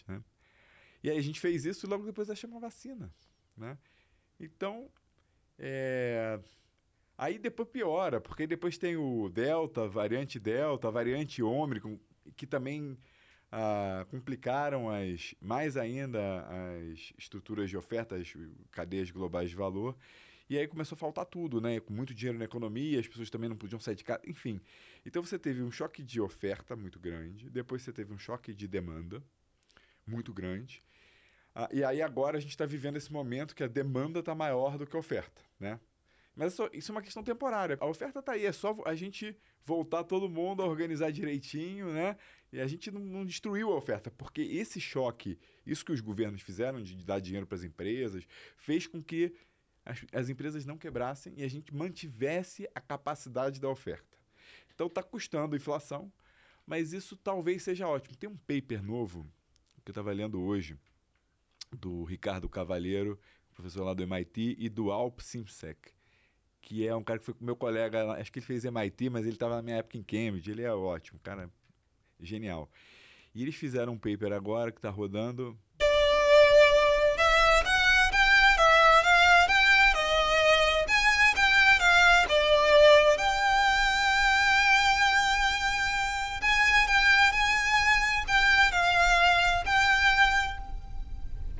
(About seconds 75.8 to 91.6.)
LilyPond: \new Staff \with { instrumentName = "violin" } { \time 4/4 \tempo 4 = 130 d''2. e''4 | fis''4 g''4 e''4 f''4 | g''4 dis''2 gis''4 | g''4 f''4 d''2 |
g''1~ | g''2. gis''4 | g''4 gis''2 g''4 | f''2 g''2 | }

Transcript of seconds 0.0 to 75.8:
Né? E aí a gente fez isso e logo depois achamos uma vacina. Né? Então, é... aí depois piora, porque depois tem o Delta, variante Delta, variante Ômicron, que também ah, complicaram as, mais ainda as estruturas de ofertas, cadeias globais de valor. E aí começou a faltar tudo, né? Com muito dinheiro na economia, as pessoas também não podiam sair de casa, enfim. Então você teve um choque de oferta muito grande, depois você teve um choque de demanda muito grande. Ah, e aí agora a gente está vivendo esse momento que a demanda está maior do que a oferta, né? Mas isso é uma questão temporária. A oferta está aí, é só a gente voltar todo mundo a organizar direitinho, né? E a gente não, destruiu a oferta, porque esse choque, isso que os governos fizeram de, dar dinheiro para as empresas, fez com que as, as empresas não quebrassem e a gente mantivesse a capacidade da oferta. Então está custando a inflação, mas isso talvez seja ótimo. Tem um paper novo que eu estava lendo hoje do Ricardo Cavalheiro, professor lá do MIT, e do Alp Simsek, que é um cara que foi meu colega, acho que ele fez MIT, mas ele estava na minha época em Cambridge, ele é ótimo, cara genial. E eles fizeram um paper agora que está rodando,